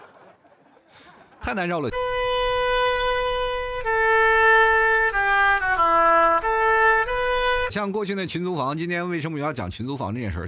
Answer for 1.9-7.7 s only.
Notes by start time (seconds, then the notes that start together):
1.92 B4
3.84 A4
5.12 G4
5.60 F#4
5.76 E4
6.42 A4
7.06 B4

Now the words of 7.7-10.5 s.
像过去那群租房，今天为什么要讲群租房这件事儿？